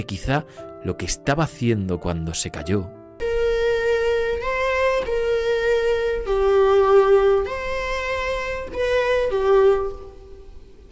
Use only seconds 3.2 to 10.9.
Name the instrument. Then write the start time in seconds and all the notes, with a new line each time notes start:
viola
3.20 A#4
4.41 C5
5.06 A#4
6.26 G4
7.46 C5
8.73 B4
9.30 G4